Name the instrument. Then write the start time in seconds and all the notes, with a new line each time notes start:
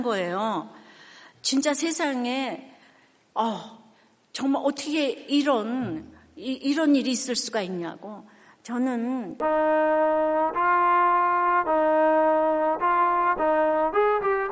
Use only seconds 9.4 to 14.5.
trombone
9.40 D#4
10.54 F4
11.66 D#4
12.80 F4
13.38 D#4
13.93 G#4
14.21 G4